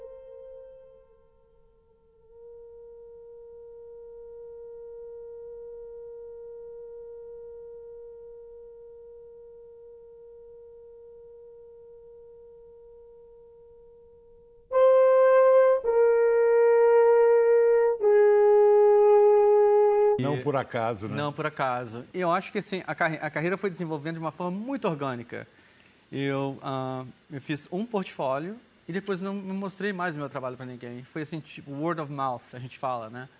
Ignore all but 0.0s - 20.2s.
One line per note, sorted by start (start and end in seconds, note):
0.00 14.71 A#4
14.71 15.80 C5
15.83 18.00 A#4
18.00 20.18 G#4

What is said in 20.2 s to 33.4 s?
Não por acaso, né? Não por acaso. E eu acho que assim, a, carre a carreira foi desenvolvendo de uma forma muito orgânica. Eu, uh, eu fiz um portfólio e depois não, não mostrei mais meu trabalho para ninguém. Foi assim, tipo, word of mouth, a gente fala, né?